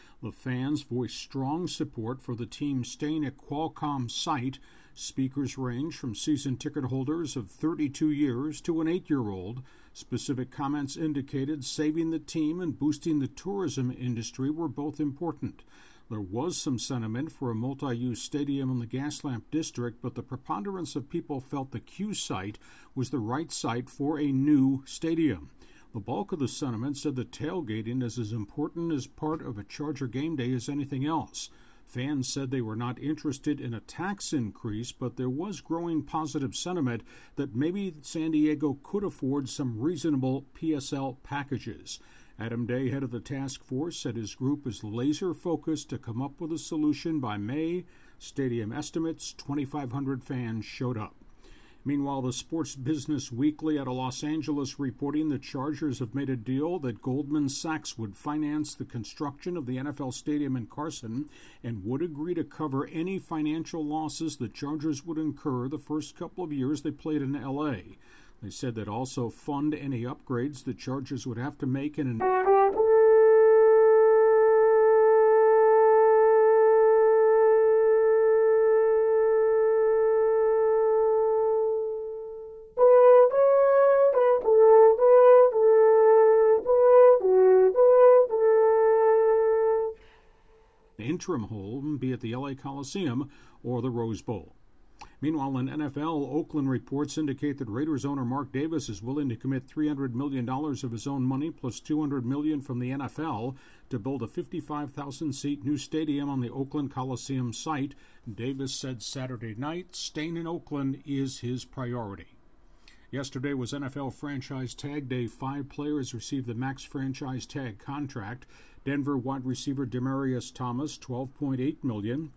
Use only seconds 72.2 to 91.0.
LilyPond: \new Staff \with { instrumentName = "horn" } { \time 4/4 \tempo 4 = 108 fis'8 g'8 a'2.~ | a'1~ | a'1~ | a'1~ |
a'2. b'4 | cis''4. b'8 a'4 b'4 | a'2 b'4 fis'4 | b'4 a'2. | }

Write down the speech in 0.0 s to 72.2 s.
The fans voiced strong support for the team staying at Qualcomm site. Speakers range from season ticket holders of 32 years to an eight year old. Specific comments indicated saving the team and boosting the tourism industry were both important. There was some sentiment for a multi use stadium in the Gaslamp district, but the preponderance of people felt the Q site was the right site for a new stadium. The bulk of the sentiment said that tailgating is as important as part of a Charger game day as anything else. Fans said they were not interested in a tax increase, but there was growing positive sentiment that maybe San Diego could afford some reasonable PSL packages. Adam Day, head of the task force, said his group is laser focused to come up with a solution by May. Stadium estimates 2,500 fans showed up. Meanwhile, the Sports Business Weekly out of Los Angeles reporting the Chargers have made a deal that Goldman Sachs would finance the construction of the NFL stadium in Carson and would agree to cover any financial losses the Chargers would incur the first couple of years they played in LA. They said they'd also fund any upgrades the Chargers would have to make in an